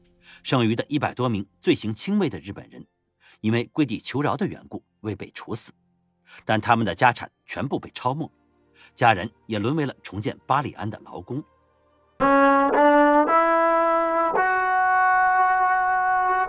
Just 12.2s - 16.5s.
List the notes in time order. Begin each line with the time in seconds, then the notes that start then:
12.20 C#4
12.74 D4
13.27 E4
14.36 F#4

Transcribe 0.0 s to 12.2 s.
剩余的一百多名罪行轻微的日本人。因为跪地求饶的缘故，未被处死，但他们的家产全部被抄没，家人也沦为了重建巴里安的劳工。